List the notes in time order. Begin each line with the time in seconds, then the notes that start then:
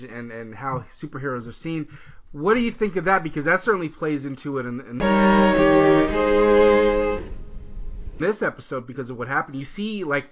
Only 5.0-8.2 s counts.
5.00 G3 D#4 A#4 C#5
5.57 D#3 G4
6.09 G#3 G#4 C5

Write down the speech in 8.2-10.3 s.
this episode because of what happened. You see like